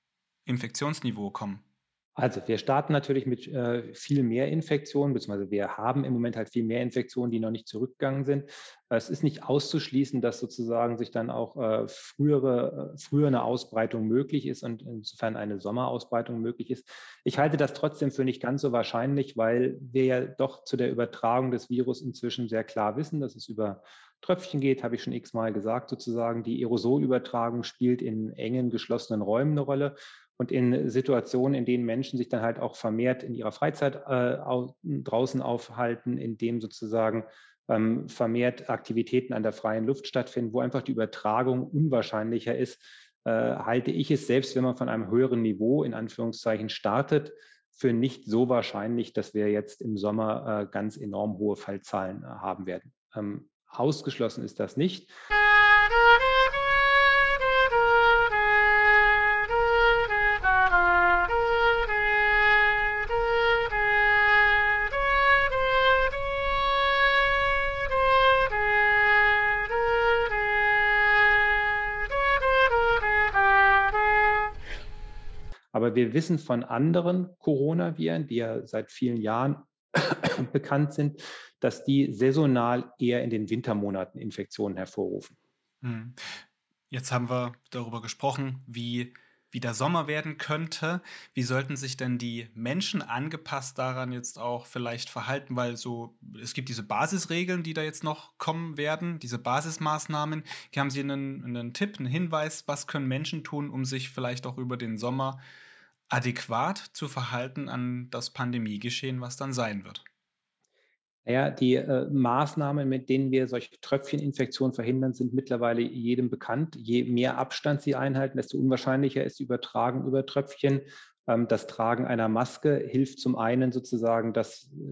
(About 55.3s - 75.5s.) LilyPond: \new Staff \with { instrumentName = "oboe" } { \time 4/4 \tempo 4 = 100 gis'4 ais'8 c''8 cis''4. c''8 | ais'4 gis'2 ais'4 | gis'8 fis'8 f'4 ais'4 gis'4~ | gis'4 ais'4 gis'2 |
cis''4 c''4 cis''2~ | cis''4 c''4 gis'2 | ais'4 gis'2. | cis''8 c''8 ais'8 gis'8 g'4 gis'4 | }